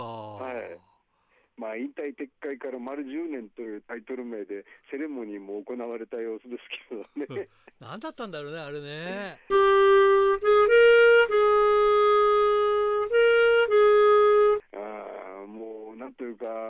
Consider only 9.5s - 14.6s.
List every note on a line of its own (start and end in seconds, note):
9.50 10.39 G4
10.41 10.68 G#4
10.68 11.28 A#4
11.28 13.08 G#4
13.09 13.68 A#4
13.68 14.58 G#4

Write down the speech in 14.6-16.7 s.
あもう、なんというか、